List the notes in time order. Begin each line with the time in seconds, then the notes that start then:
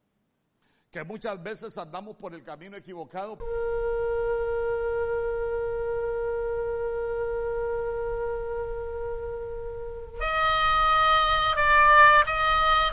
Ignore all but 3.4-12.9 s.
3.40 A#4
10.20 D#5
11.56 D5
12.26 D#5